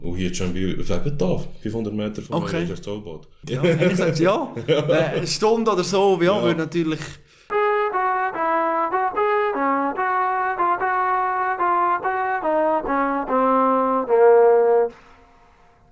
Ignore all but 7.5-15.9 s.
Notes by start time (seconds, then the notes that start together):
7.50 G#4
7.92 F#4
8.33 E4
8.91 F#4
9.16 G#4
9.54 C#4
9.96 F#4
10.57 F4
10.80 F#4
11.59 F4
12.03 F#4
12.42 D#4
12.86 C#4
13.28 C4
14.07 A#3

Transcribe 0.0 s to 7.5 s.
Und hier schon bei, sagen da, 500 Meter von Okay. mir ist das Zollbad. Ja, eigentlich sagst du ja. Äh, Eine Stunde oder so, ja, Ja. würde natürlich...